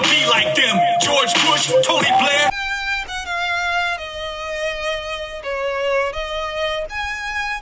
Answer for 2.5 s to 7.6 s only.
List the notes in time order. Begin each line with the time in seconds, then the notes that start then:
2.50 G5
3.08 F#5
3.25 F5
3.97 D#5
5.43 C#5
6.12 D#5
6.89 G#5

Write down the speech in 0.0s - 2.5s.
be like them. George Bush, Tony Blair,